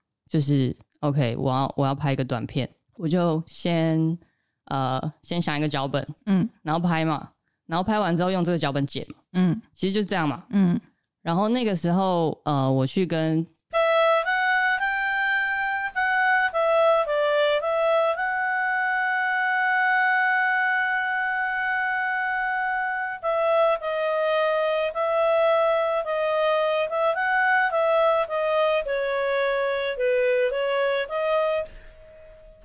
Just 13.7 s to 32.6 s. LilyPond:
\new Staff \with { instrumentName = "clarinet" } { \time 4/4 \tempo 4 = 107 e''4 fis''4 g''2 | fis''4 e''4 d''4 e''4 | fis''1~ | fis''1~ |
fis''4 e''4 dis''2 | e''2 dis''4. e''8 | fis''4 e''4 dis''4 cis''4~ | cis''4 b'4 cis''4 dis''4 | }